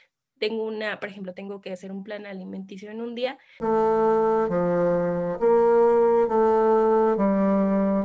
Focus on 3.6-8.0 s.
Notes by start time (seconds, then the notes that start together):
3.60 A3
4.48 F3
5.40 A#3
6.28 A3
7.17 G3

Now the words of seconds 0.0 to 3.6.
tengo una, por ejemplo, tengo que hacer un plan alimenticio en un día